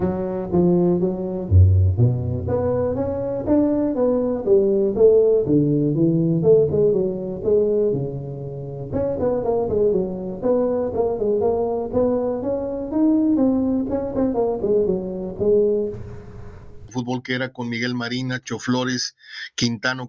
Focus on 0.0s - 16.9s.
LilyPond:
\new Staff \with { instrumentName = "tuba" } { \time 4/4 \tempo 4 = 121 fis4 f4 fis4 fis,4 | b,4 b4 cis'4 d'4 | b4 g4 a4 d4 | e4 a8 gis8 fis4 gis4 |
cis2 cis'8 b8 ais8 gis8 | fis4 b4 ais8 gis8 ais4 | b4 cis'4 dis'4 c'4 | cis'8 c'8 ais8 gis8 fis4 gis4 | }